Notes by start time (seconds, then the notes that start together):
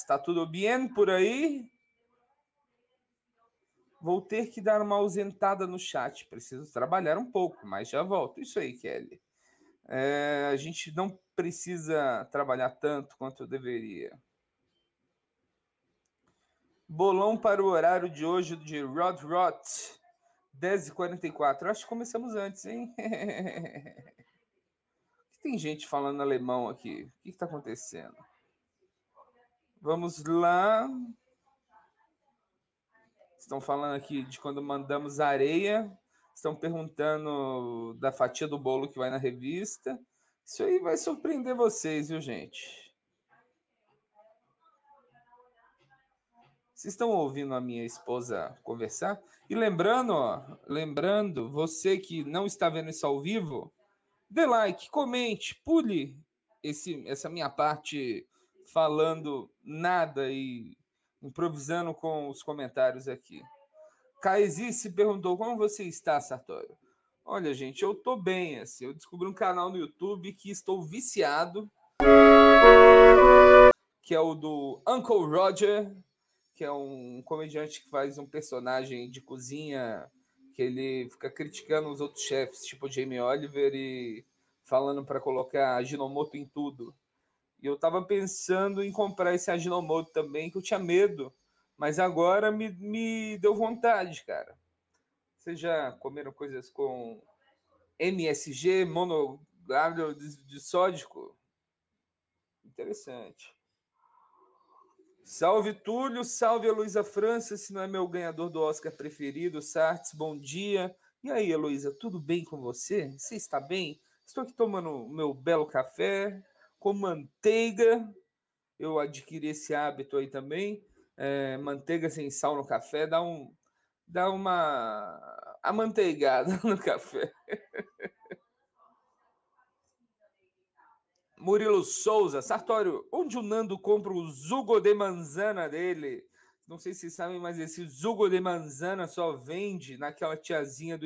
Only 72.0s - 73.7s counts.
72.00 C#4 G#4 C#5 E5
72.60 A#3 F#4
73.15 B3 B4 D5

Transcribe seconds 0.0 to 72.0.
Tá tudo bem por aí? Vou ter que dar uma ausentada no chat. Preciso trabalhar um pouco, mas já volto. Isso aí, Kelly. É, a gente não precisa trabalhar tanto quanto eu deveria. Bolão para o horário de hoje de Rod Rot, 10h44. Acho que começamos antes, hein? Tem gente falando alemão aqui. O que está acontecendo? Vamos lá. Estão falando aqui de quando mandamos areia. Estão perguntando da fatia do bolo que vai na revista. Isso aí vai surpreender vocês, viu, gente? Vocês estão ouvindo a minha esposa conversar? E lembrando, ó, lembrando, você que não está vendo isso ao vivo, dê like, comente, pule esse, essa minha parte falando nada e improvisando com os comentários aqui. Caesi se perguntou como você está, Sartório. Olha, gente, eu tô bem, assim. Eu descobri um canal no YouTube que estou viciado,